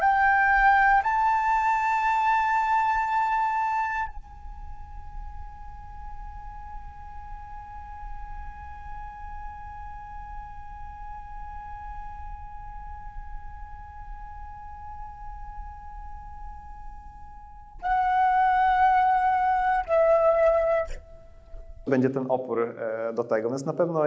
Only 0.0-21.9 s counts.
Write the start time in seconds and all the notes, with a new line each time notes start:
0.00 G5
1.03 A5
4.07 G#5
17.82 F#5
19.85 E5